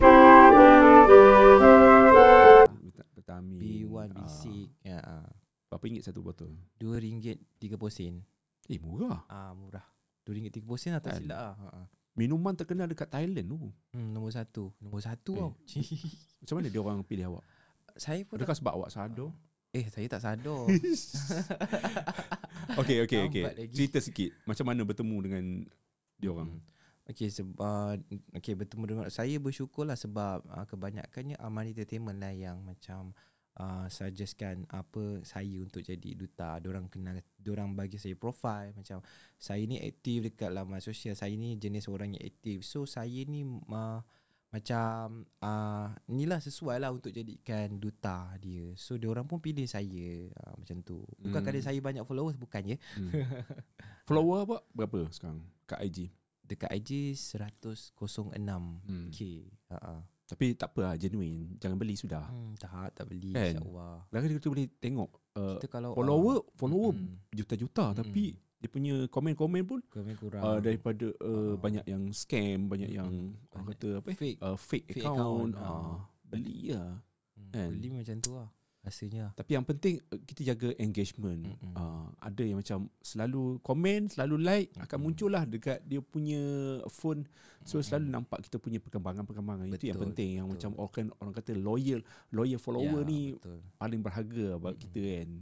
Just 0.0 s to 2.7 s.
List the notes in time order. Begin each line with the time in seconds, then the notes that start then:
0.01 C4 E4 G4 C5
0.50 B3 D4 D5
0.80 A4
1.05 G3 G4 B4
1.59 C4 C5 E5
2.11 B3 A4 F#5
2.42 A3